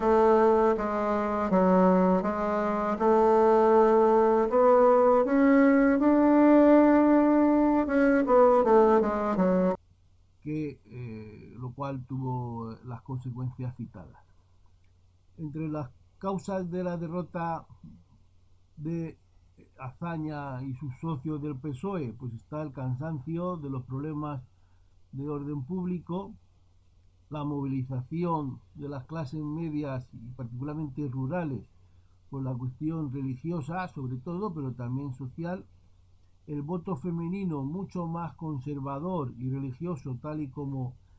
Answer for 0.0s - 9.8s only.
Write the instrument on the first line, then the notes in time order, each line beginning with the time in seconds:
bassoon
0.00 A3
0.77 G#3
1.50 F#3
2.22 G#3
2.99 A3
4.49 B3
5.25 C#4
5.99 D4
7.86 C#4
8.26 B3
8.64 A3
9.00 G#3
9.36 F#3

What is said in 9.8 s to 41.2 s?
que, eh, lo cual tuvo las consecuencias citadas. Entre las causas de la derrota de Azaña y sus socios del PSOE, pues está el cansancio de los problemas de orden público, la movilización de las clases medias y particularmente rurales por la cuestión religiosa, sobre todo, pero también social, el voto femenino mucho más conservador y religioso, tal y como